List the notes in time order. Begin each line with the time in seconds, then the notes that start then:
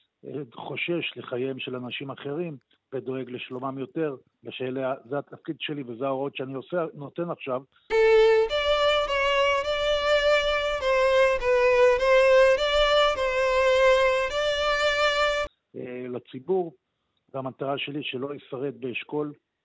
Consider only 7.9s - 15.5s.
7.90 A4
8.49 D5
9.07 C#5
9.63 D5
10.80 C5
11.40 B4
11.98 C5
12.57 D5
13.15 C5
14.30 D5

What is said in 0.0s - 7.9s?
אה, חושש לחייהם של אנשים אחרים, ודואג לשלומם יותר, ושזה התפקיד שלי וזה ההוראות שאני עושה, נותן עכשיו